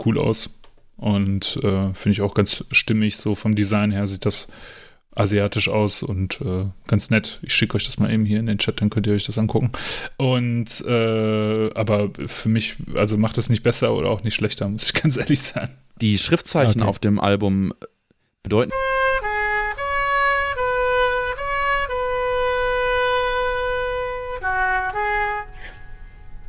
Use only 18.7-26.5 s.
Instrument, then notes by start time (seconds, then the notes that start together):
oboe
18.70 C5
19.21 G#4
19.77 C#5
20.56 B4
21.36 C#5
21.88 B4
24.41 F#4
24.93 G#4